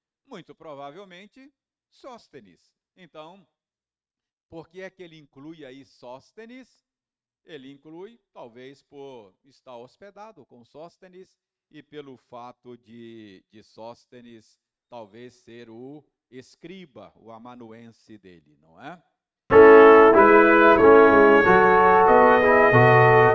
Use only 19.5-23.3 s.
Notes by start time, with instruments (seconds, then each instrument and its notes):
19.50 tuba A3, trombone C#4, horn E4, trumpet A4
20.14 tuba G#3, trombone E4, trumpet B4
20.77 tuba A3, trombone C#4, trumpet C#5
21.10 tuba G#3
21.44 tuba F#3, trombone F#4, horn A4
22.07 tuba B3, trumpet D#5
22.40 trombone E4, horn G#4
22.71 tuba B2, trombone F#4, horn A4